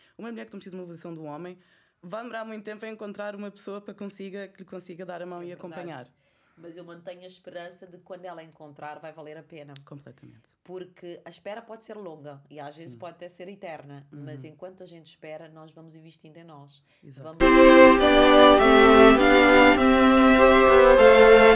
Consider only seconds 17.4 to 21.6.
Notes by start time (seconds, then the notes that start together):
17.40 C4 E4 G4 C5
17.99 B3 D4 D5
18.59 A3 C4 E5
19.15 B3 D4 F5
19.75 C4 E5
20.38 G4 C5
20.68 B3
20.96 A3 A4 F5